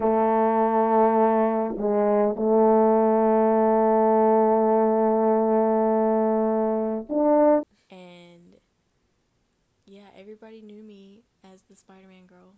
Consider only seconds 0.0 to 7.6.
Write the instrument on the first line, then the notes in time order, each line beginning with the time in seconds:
horn
0.00 A3
1.77 G#3
2.36 A3
7.09 D4